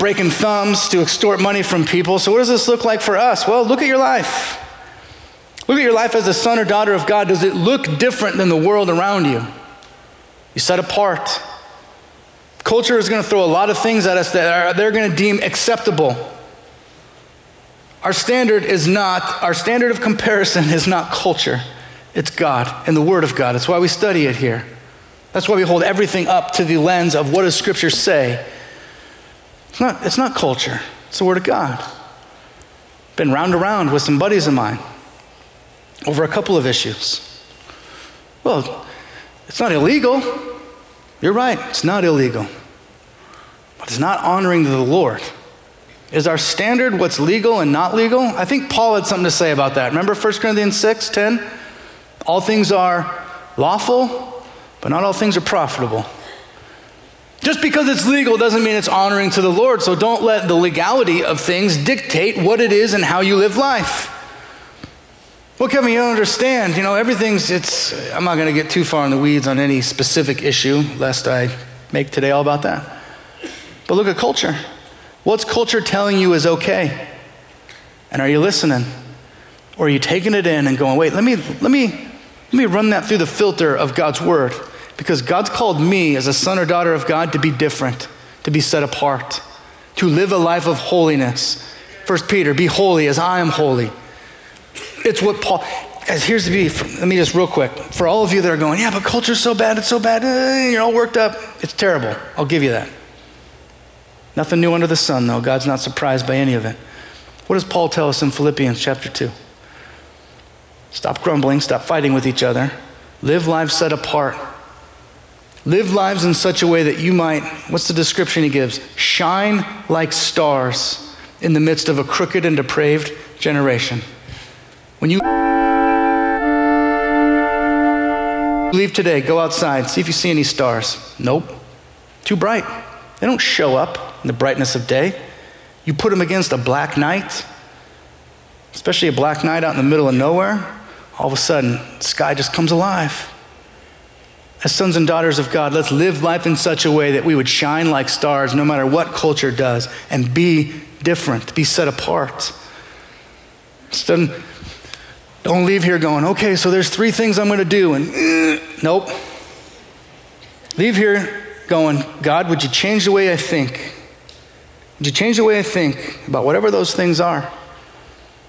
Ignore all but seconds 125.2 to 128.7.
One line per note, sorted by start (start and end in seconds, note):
125.20 126.40 C#4
125.20 126.38 E4
125.20 128.72 A4
125.20 126.39 G5
126.39 128.72 D4
126.39 128.72 F5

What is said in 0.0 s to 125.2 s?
breaking thumbs to extort money from people? So, what does this look like for us? Well, look at your life. Look at your life as a son or daughter of God. Does it look different than the world around you? You set apart. Culture is going to throw a lot of things at us that are, they're going to deem acceptable. Our standard is not, our standard of comparison is not culture. It's God and the Word of God. That's why we study it here. That's why we hold everything up to the lens of what does Scripture say. It's not, it's not culture, it's the Word of God. Been round around with some buddies of mine over a couple of issues. Well, it's not illegal. You're right, it's not illegal. But it's not honoring the Lord. Is our standard what's legal and not legal? I think Paul had something to say about that. Remember 1 Corinthians 6 10? All things are lawful, but not all things are profitable. Just because it's legal doesn't mean it's honoring to the Lord, so don't let the legality of things dictate what it is and how you live life. Well, Kevin, you understand. You know, everything's, it's, I'm not going to get too far in the weeds on any specific issue, lest I make today all about that. But look at culture. What's culture telling you is okay? And are you listening? Or are you taking it in and going, wait, let me, let me, let me run that through the filter of God's word? Because God's called me as a son or daughter of God to be different, to be set apart, to live a life of holiness. First Peter, be holy as I am holy. It's what Paul, as here's the beauty. Let me just real quick. For all of you that are going, yeah, but culture's so bad, it's so bad, eh, you're all worked up. It's terrible. I'll give you that. Nothing new under the sun, though. God's not surprised by any of it. What does Paul tell us in Philippians chapter 2? Stop grumbling, stop fighting with each other. Live lives set apart. Live lives in such a way that you might, what's the description he gives? Shine like stars in the midst of a crooked and depraved generation. When you